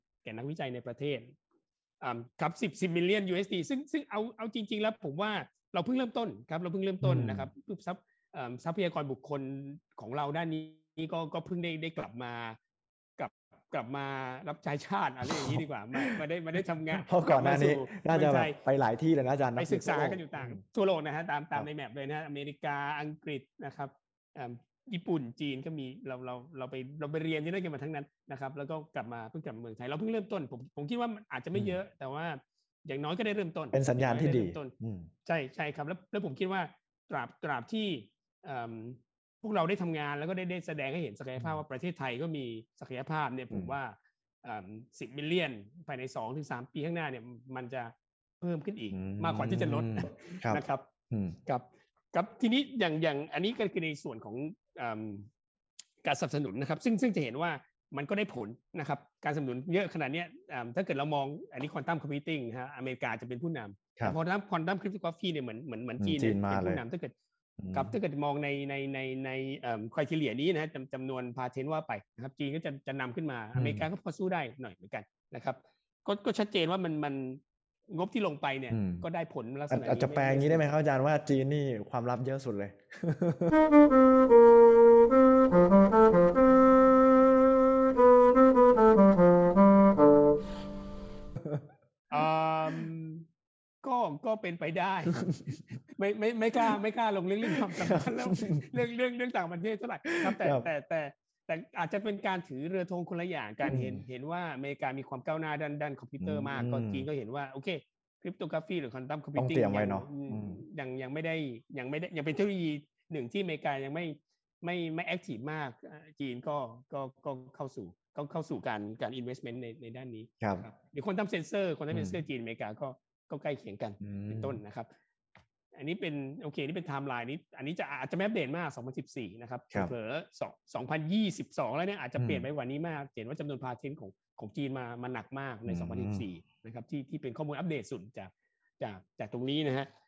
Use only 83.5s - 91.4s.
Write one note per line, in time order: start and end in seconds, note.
83.50 83.69 D#4
83.69 83.89 D4
83.89 84.28 C4
84.28 85.08 A#3
85.08 85.49 C4
85.51 85.69 F3
85.69 85.89 G3
85.90 86.10 A3
86.11 86.31 F3
86.33 87.94 C4
87.95 88.33 B3
88.33 88.53 C4
88.53 88.73 B3
88.75 88.95 A3
88.95 89.15 G3
89.15 89.54 F3
89.54 89.94 G3
89.95 90.35 D3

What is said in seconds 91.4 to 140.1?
อืมก็ก็เป็นไปได้ไม่ไม่ไม่กล้าไม่กล้าลงเรื่องเรื่องความสัมพันธ์แล้วเรื่องเรื่องเรื่องต่างประเทศเท่าไหร่ครับแต่ครับแต่แต่แต่อาจจะเป็นการถือเรือธงคนละอย่างการอืมเห็นเห็นว่าอเมริกามีความก้าวหน้าด้านด้านคอมพิวเตอร์มากอืมก็จีนก็เห็นว่าโอเค cryptography หรือ quantum computing ต้องเตรียมไว้เนอะอืม ยังยังไม่ได้ยังไม่ได้ยังเป็นเทคโนโลยีหนึ่งที่อเมริกายังไม่ ไม่ไม่ active มากอ่าจีนก็ ก็ก็เข้าสู่ ก็เข้าสู่การการ investment ในในด้านนี้ครับครับหรือ quantum sensor คนทำเซนเซออืร์มจีนอเมริกาก็ ก็ใกล้เคียงกันอืมเป็นต้นนะครับอันนี้เป็นโอเคนี่เป็นไทม์ไลน์นี้ อันนี้จะอาจจะไม่อัปเดตมาก 2014 นะครับครับเผลอๆ2 2022 แล้วเนี่ยอาจจะเปลี่ยนอืมไปกว่านี้มาก เห็นว่าจำนวน patent ของของจีนมามาหนักมากในอืม2014 นะครับที่ที่เป็นข้อมูลอัปเดตสุดจาก จากจากตรงนี้นะฮะ